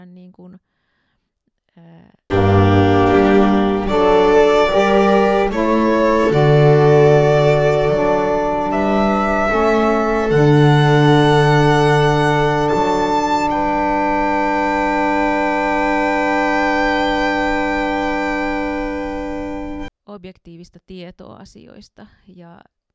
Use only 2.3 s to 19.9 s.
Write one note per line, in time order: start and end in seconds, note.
2.30 3.09 G2
2.30 3.88 A#3
2.30 3.89 D4
2.30 3.87 G4
3.11 3.90 G3
3.87 4.70 F#3
3.87 4.68 D4
3.87 4.69 A4
3.87 5.47 D5
4.70 5.50 G3
4.70 5.51 G4
4.70 5.50 A#4
5.50 6.30 A3
5.50 6.30 E4
5.50 8.71 A4
5.50 6.32 C#5
6.30 7.89 D3
6.30 7.90 F#4
6.30 8.71 D5
7.89 8.69 F#3
7.89 9.48 D4
8.69 9.49 G3
8.69 9.49 B4
8.69 10.30 E5
9.48 10.30 A3
9.48 10.28 C#4
9.48 13.49 A4
10.30 12.70 D3
10.30 19.88 D4
10.30 12.68 F#5
12.68 13.51 F#3
12.68 13.48 A5
13.50 19.88 G3
13.50 19.88 B4
13.50 19.88 G5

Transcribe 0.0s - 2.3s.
niin kuin, ää,